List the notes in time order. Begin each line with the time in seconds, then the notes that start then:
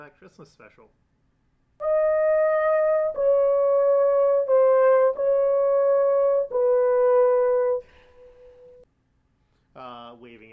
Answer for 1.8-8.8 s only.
1.80 D#5
3.15 C#5
4.47 C5
5.15 C#5
6.50 B4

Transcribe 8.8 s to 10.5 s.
Uh, waving